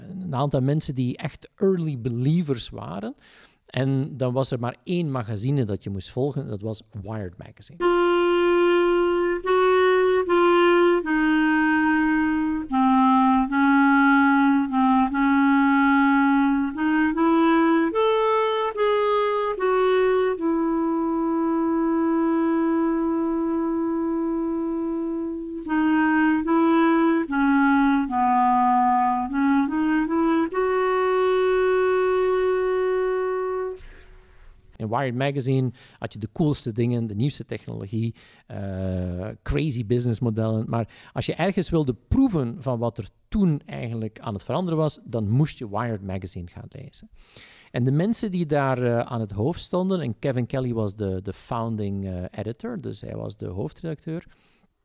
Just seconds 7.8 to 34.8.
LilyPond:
\new Staff \with { instrumentName = "clarinet" } { \time 4/4 \tempo 4 = 74 f'2 fis'4 f'4 | dis'2 c'4 cis'4~ | cis'8 c'8 cis'2 dis'8 e'8~ | e'8 a'4 gis'4 fis'4 e'8~ |
e'1~ | e'2 dis'4 e'4 | cis'4 b4. cis'8 dis'8 e'8 | fis'1 | }